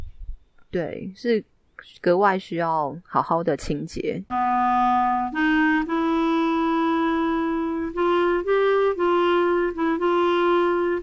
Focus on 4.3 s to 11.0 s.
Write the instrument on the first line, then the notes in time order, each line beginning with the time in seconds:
clarinet
4.30 B3
5.32 D#4
5.85 E4
7.93 F4
8.44 G4
8.95 F4
9.74 E4
9.98 F4